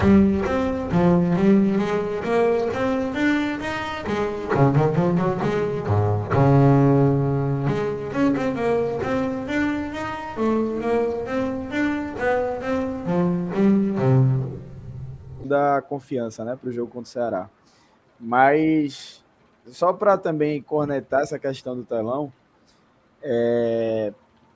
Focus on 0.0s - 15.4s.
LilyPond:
\new Staff \with { instrumentName = "double bass" } { \time 4/4 \tempo 4 = 133 g4 c'4 f4 g4 | gis4 ais4 c'4 d'4 | dis'4 gis4 cis8 dis8 f8 fis8 | gis4 gis,4 cis2~ |
cis4 gis4 cis'8 c'8 ais4 | c'4 d'4 dis'4 a4 | ais4 c'4 d'4 b4 | c'4 f4 g4 c4 | }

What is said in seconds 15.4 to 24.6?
da confiança, né, para o jogo contra o Ceará. Mas só para também cornetar essa questão do telão, é,